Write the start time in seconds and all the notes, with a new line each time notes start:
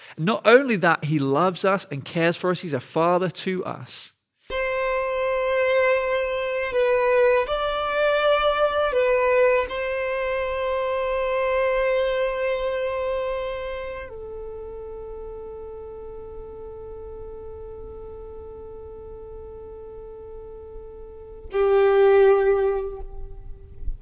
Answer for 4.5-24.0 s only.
4.50 C5
6.72 B4
7.47 D5
8.92 B4
9.69 C5
14.09 A4
21.52 G4